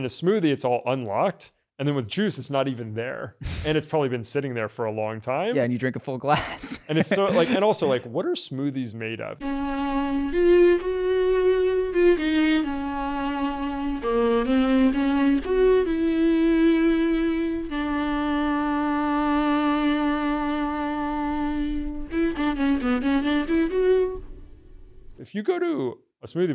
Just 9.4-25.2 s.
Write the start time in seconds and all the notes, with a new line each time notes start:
9.40 C#4
10.33 F4
10.80 F#4
11.93 F4
12.17 D#4
12.63 C#4
14.02 A#3
14.45 C4
14.93 C#4
15.44 F#4
15.85 E4
17.69 D4
22.11 E4
22.36 D4
22.56 C#4
22.81 B3
23.02 C#4
23.23 D4
23.48 E4
23.70 F#4